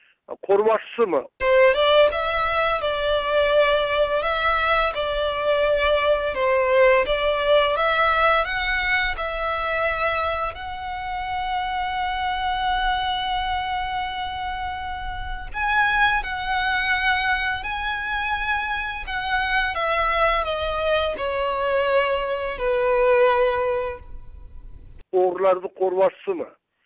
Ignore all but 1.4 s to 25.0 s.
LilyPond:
\new Staff \with { instrumentName = "violin" } { \time 4/4 \tempo 4 = 85 c''8 d''8 e''4 d''2 | e''4 d''2 c''4 | d''4 e''4 fis''4 e''4~ | e''4 fis''2.~ |
fis''1 | gis''4 fis''2 gis''4~ | gis''4 fis''4 e''4 dis''4 | cis''2 b'2 | }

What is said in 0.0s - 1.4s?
qo'rvoshsimi